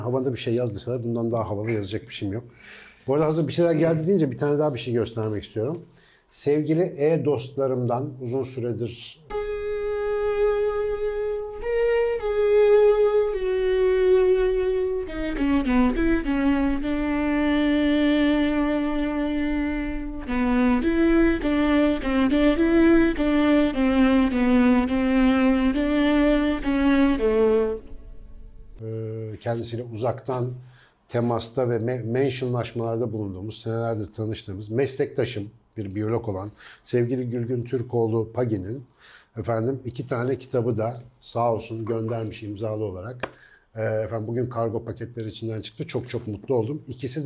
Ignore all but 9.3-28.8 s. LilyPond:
\new Staff \with { instrumentName = "viola" } { \time 4/4 \tempo 4 = 104 gis'1 | ais'4 gis'2 fis'4~ | fis'2 dis'8 cis'8 b8 e'8 | cis'4 d'2.~ |
d'2. b4 | e'4 d'4 c'8 d'8 e'4 | d'4 c'4 b4 c'4~ | c'8 d'4. cis'4 a4 | }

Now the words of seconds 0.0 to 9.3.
havada bir şey yaz deseler bundan daha havalı yazacak bir şeyim yok. Bu arada hazır bir şeyler geldi deyince bir tane daha bir şey göstermek istiyorum. Sevgili e-dostlarımdan uzun süredir